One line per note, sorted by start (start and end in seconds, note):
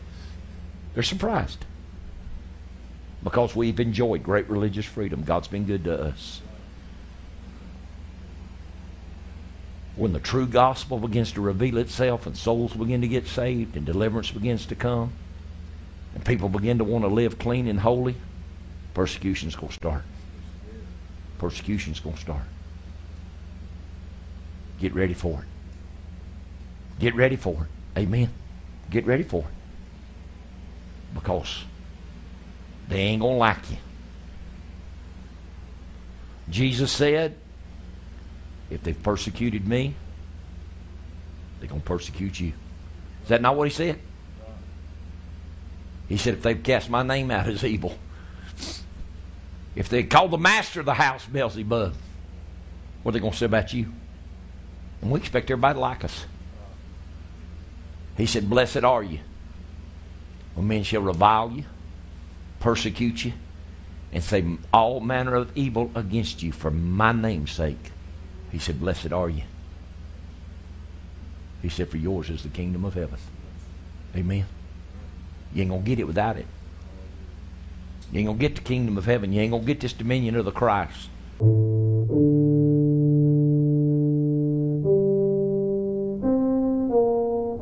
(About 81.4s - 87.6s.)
81.40 82.09 A2
82.11 84.83 D3
84.83 86.21 G3
86.22 86.89 C4
86.89 87.58 A#3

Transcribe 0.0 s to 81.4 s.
They're surprised. Because we've enjoyed great religious freedom. God's been good to us. When the true gospel begins to reveal itself and souls begin to get saved and deliverance begins to come and people begin to want to live clean and holy, persecution's going to start. Persecution's going to start. Get ready for it. Get ready for it. Amen. Get ready for it. Because they ain't going to like you. Jesus said, if they've persecuted me, they're going to persecute you. Is that not what he said? He said, if they've cast my name out as evil, if they call the master of the house Beelzebub, what are they going to say about you? And we expect everybody to like us. He said, Blessed are you when men shall revile you, persecute you, and say all manner of evil against you for my name's sake. He said, Blessed are you. He said, For yours is the kingdom of heaven. Amen. You ain't going to get it without it. You ain't going to get the kingdom of heaven. You ain't going to get this dominion of the Christ